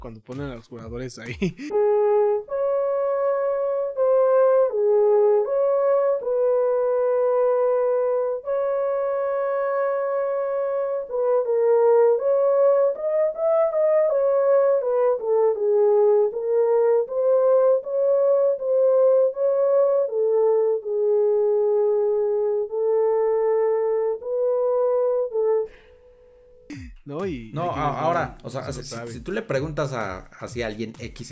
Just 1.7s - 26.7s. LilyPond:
\new Staff \with { instrumentName = "horn" } { \time 4/4 \tempo 4 = 80 gis'4 cis''2 c''4 | gis'4 cis''4 b'2~ | b'4 cis''2.~ | cis''8 b'8 ais'4 cis''4 dis''8 e''8 |
dis''8 cis''4 b'8 a'8 gis'4 ais'8~ | ais'8 c''4 cis''4 c''4 cis''8~ | cis''8 a'4 gis'2~ gis'8 | a'2 b'4. a'8 | }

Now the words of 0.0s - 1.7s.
Cuando ponen a los jugadores ahí,